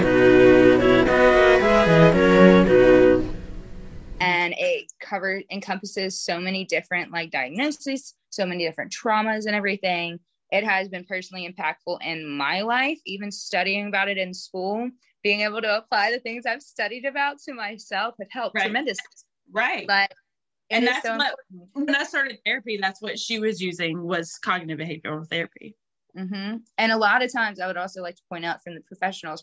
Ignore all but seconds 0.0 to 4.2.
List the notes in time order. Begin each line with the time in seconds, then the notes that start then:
0.00 B2 D#4 F#4 B4
0.77 E4 C#5
1.06 B3 F#4 B4 D#5
1.33 A#3
1.60 G#3 G#4 E5
1.86 E3 D#5
2.12 F#3 C#4 A#4 C#5
2.65 B2 D#4 F#4 B4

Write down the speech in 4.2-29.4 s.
and it covers encompasses so many different like diagnoses so many different traumas and everything it has been personally impactful in my life even studying about it in school being able to apply the things i've studied about to myself have helped Right. tremendously right. but And that's so what- when I started therapy, that's what she was using was cognitive behavioral therapy. Mhm. And a lot of times, I would also like to point out from the professional's